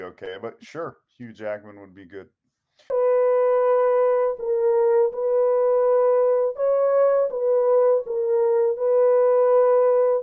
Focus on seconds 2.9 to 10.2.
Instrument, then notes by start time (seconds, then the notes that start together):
horn
2.90 B4
4.39 A#4
5.13 B4
6.56 C#5
7.30 B4
8.06 A#4
8.77 B4